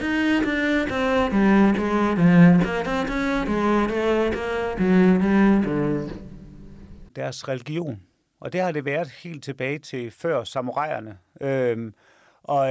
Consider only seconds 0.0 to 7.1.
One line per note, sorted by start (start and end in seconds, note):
0.00 0.43 D#4
0.43 0.87 D4
0.89 1.31 C4
1.31 1.74 G3
1.77 2.17 G#3
2.17 2.60 F3
2.64 2.85 A#3
2.85 3.06 C4
3.07 3.46 C#4
3.46 3.89 G#3
3.89 4.32 A3
4.34 4.77 A#3
4.78 5.20 F#3
5.20 5.63 G3
5.64 6.08 D3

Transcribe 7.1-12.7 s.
deres religion, og det har det været helt tilbage til før samuraierne, øh, og